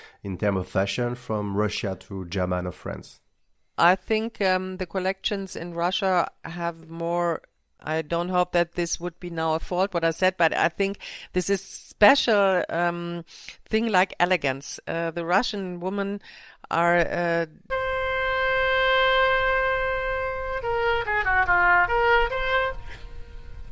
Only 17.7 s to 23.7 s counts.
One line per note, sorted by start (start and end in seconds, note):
17.70 20.62 C5
20.62 21.04 A#4
21.06 21.25 G#4
21.25 21.46 F#4
21.46 21.87 F4
21.87 22.29 A#4
22.30 22.72 C5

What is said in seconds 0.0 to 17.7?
in terms of fashion from Russia to German or France? I think um, the collections in Russia have more. I don't hope that this would be now a fault what I said, but I think this is special um, thing like elegance. Uh, the Russian women are uh,